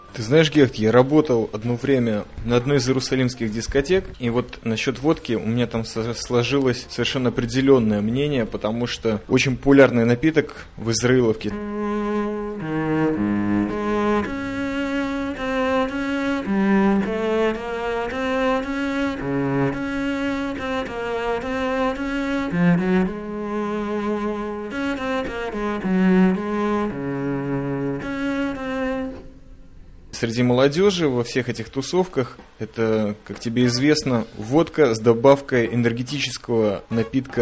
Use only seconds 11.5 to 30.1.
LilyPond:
\new Staff \with { instrumentName = "cello" } { \time 4/4 \tempo 4 = 109 gis2 dis4 gis,4 | gis4 cis'2 c'4 | cis'4 g4 a4 ais4 | c'4 cis'4 cis4 cis'4~ |
cis'8 c'8 ais4 c'4 cis'4 | f8 fis8 gis2. | cis'8 c'8 ais8 gis8 fis4 gis4 | cis2 cis'4 c'4 | }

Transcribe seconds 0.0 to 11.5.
Ты знаешь, Гехт, я работал одно время на одной из иерусалимских дискотек, и вот насчет водки у меня там сложилось совершенно определенное мнение, потому что очень популярный напиток в Израиловке